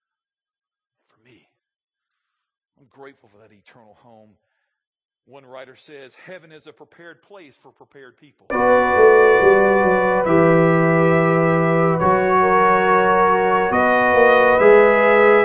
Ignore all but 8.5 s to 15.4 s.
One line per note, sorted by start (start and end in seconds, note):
8.50 8.95 B3
8.50 10.27 F#4
8.50 12.41 B4
8.50 10.24 D5
8.96 9.40 A3
9.41 9.83 G3
9.83 10.25 F#3
10.25 11.99 E3
10.25 12.00 G4
10.25 11.98 E5
11.98 13.71 F#3
11.98 14.60 F#4
11.98 13.72 C#5
12.41 13.71 A#4
13.71 14.14 B3
13.71 15.45 B4
13.71 14.59 D#5
14.14 14.57 A#3
14.59 15.45 G#3
14.59 15.45 G#4
14.59 15.45 E5